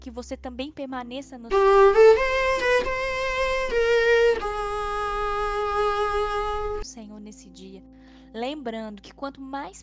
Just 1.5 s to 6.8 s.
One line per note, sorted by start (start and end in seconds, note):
1.51 1.94 G4
1.94 2.16 A4
2.16 2.60 C5
2.60 2.82 B4
2.84 3.70 C5
3.70 4.37 A#4
4.40 6.83 G#4